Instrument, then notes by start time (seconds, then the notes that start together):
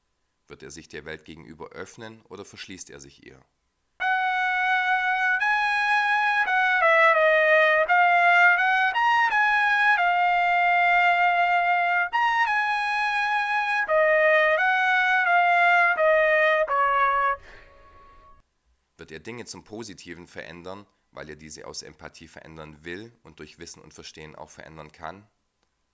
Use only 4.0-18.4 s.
trumpet
4.00 F#5
5.40 G#5
6.46 F#5
6.81 E5
7.14 D#5
7.88 F5
8.57 F#5
8.94 A#5
9.30 G#5
9.97 F5
12.12 A#5
12.46 G#5
13.87 D#5
14.57 F#5
15.25 F5
15.96 D#5
16.68 C#5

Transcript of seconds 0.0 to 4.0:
Wird er sich der Welt gegenüber öffnen oder verschließt er sich ihr?